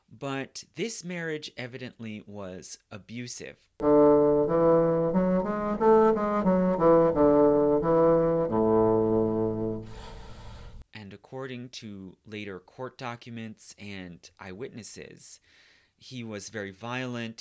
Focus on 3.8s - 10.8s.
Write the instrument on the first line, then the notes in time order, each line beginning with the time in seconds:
bassoon
3.80 D3
4.46 E3
5.12 F#3
5.43 G#3
5.79 A3
6.14 G#3
6.43 F#3
6.77 E3
7.14 D3
7.81 E3
8.48 A2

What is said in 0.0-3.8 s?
But this marriage evidently was abusive.